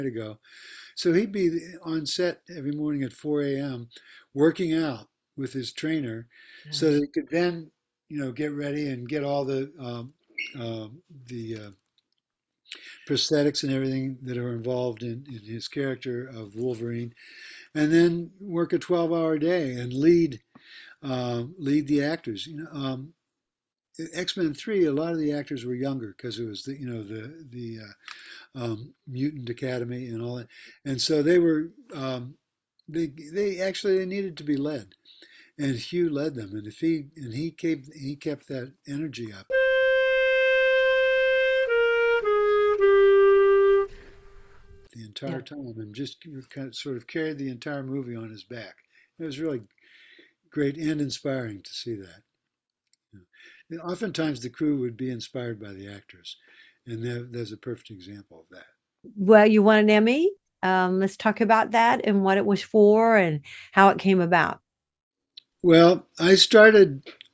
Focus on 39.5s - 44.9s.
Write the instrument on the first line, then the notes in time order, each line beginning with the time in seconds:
clarinet
39.50 C5
41.67 A#4
42.22 G#4
42.78 G4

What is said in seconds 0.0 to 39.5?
to go. So he'd be on set every morning at 4 a.m. working out with his trainer, so that he could then you know get ready and get all the um, um the uh, prosthetics and everything that are involved in, in his character of Wolverine, and then work a 12-hour day and lead uh, lead the actors. You know, um, X Men Three, a lot of the actors were younger because it was the you know the the uh, um, Mutant Academy and all that, and so they were um, they they actually they needed to be led, and Hugh led them, and if he and he kept he kept that energy up